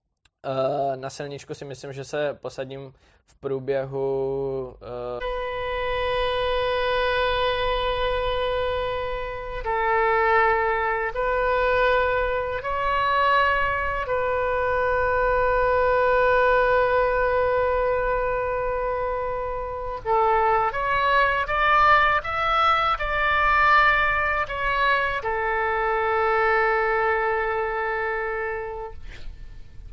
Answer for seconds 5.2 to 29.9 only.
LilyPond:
\new Staff \with { instrumentName = "oboe" } { \time 4/4 \tempo 4 = 81 b'1~ | b'2 a'2 | b'2 cis''2 | b'1~ |
b'1 | a'4 cis''4 d''4 e''4 | d''2 cis''4 a'4~ | a'1 | }